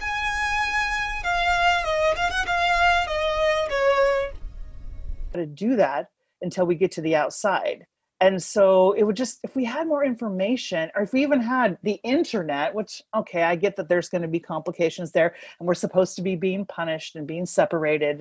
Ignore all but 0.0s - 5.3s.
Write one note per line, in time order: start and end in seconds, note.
0.00 1.23 G#5
1.23 1.84 F5
1.84 2.15 D#5
2.15 2.30 F5
2.30 2.45 F#5
2.46 3.06 F5
3.06 3.69 D#5
3.69 4.31 C#5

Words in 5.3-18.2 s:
to do that until we get to the outside. And so it would just, if we had more information, or if we even had the internet, which, okay, I get that there's going to be complications there, and we're supposed to be being punished and being separated.